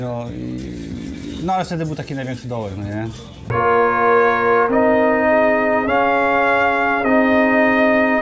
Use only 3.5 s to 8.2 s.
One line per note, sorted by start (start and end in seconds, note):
3.50 4.68 A#3
3.50 4.69 F4
3.50 5.28 A#4
3.50 4.68 C#5
4.68 5.86 C4
4.68 5.87 D#4
4.68 5.87 D#5
5.28 8.22 G#4
5.86 7.03 C#4
5.86 7.04 C#4
5.86 7.04 F5
7.03 8.21 C4
7.03 8.22 D#4
7.03 8.21 D#5